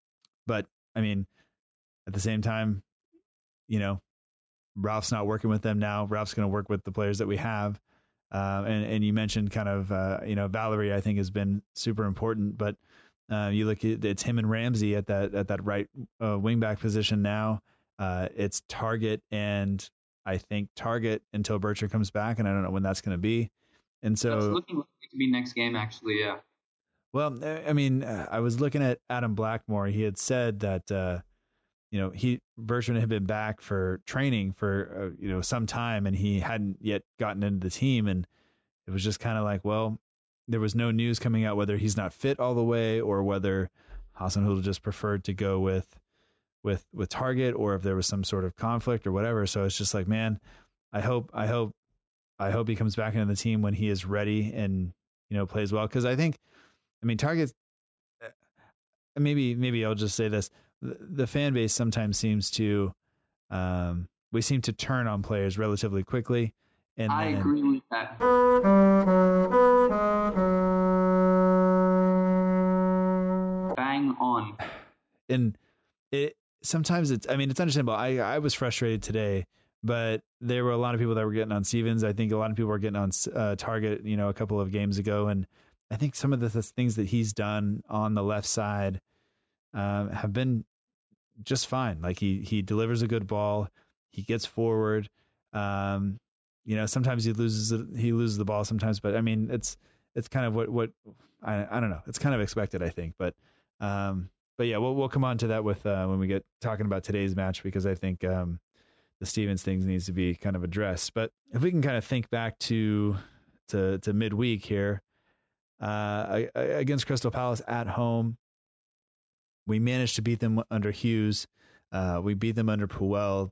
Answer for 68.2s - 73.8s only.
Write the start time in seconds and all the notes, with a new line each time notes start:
68.20 B3
68.62 G3
69.05 F#3
69.50 B3
69.88 G#3
70.35 F#3